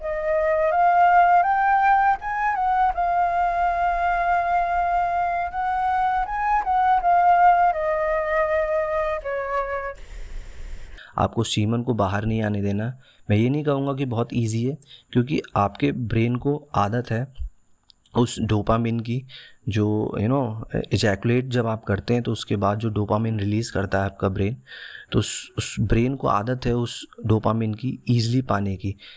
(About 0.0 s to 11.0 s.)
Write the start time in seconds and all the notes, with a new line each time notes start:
0.00 D#5
0.71 F5
1.42 G5
2.21 G#5
2.55 F#5
2.94 F5
5.51 F#5
6.25 G#5
6.63 F#5
7.01 F5
7.72 D#5
9.22 C#5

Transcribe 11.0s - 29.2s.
आपको सीमन को बाहर नहीं आने देना। मैं ये नहीं कहूँगा कि बहुत ईजी है, क्योंकि आपके ब्रेन को आदत है उस डोपामिन की जो यू नो इजैकुलेट जब आप करते हैं तो उसके बाद जो डोपामिन रिलीज़ करता है आपका ब्रेन तो उस उस ब्रेन को आदत है उस डोपामिन की ईजली पाने की।